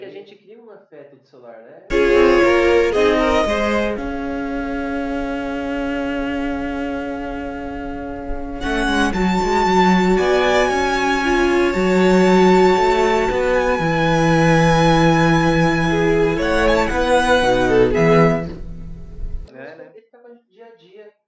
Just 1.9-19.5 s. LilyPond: <<
  \new Staff \with { instrumentName = "violin" } { \time 4/4 \tempo 4 = 116 cis''2 dis''2 | f''1~ | f''1~ | f''4 fis''4 a''2 |
gis''2. a''4~ | a''2~ a''8 gis''4.~ | gis''1 | fis''8 gis''16 a''16 fis''2 e''4 | }
  \new Staff \with { instrumentName = "violin" } { \time 4/4 gis'4 ais'4 gis'8 ais'8 c''4 | cis''1~ | cis''1~ | cis''1 |
d''4 cis''2.~ | cis''2 b'2~ | b'2. gis'4 | cis''4 b'4. a'8 gis'4 | }
  \new Staff \with { instrumentName = "viola" } { \time 4/4 f'2 dis'4 gis'4~ | gis'1~ | gis'1~ | gis'4 cis'4 fis'2~ |
fis'2 f'4 fis'4~ | fis'2. e'4~ | e'1~ | e'2 dis'4 b4 | }
  \new Staff \with { instrumentName = "cello" } { \time 4/4 cis'8 c'8 ais4 c'4 gis4 | cis'1~ | cis'1~ | cis'4 a8 gis8 fis8 gis8 fis4 |
b4 cis'2 fis4~ | fis4 a4 b4 e4~ | e1 | a4 b4 b,4 e4 | }
>>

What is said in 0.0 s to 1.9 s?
é que a gente cria um afeto de celular, né?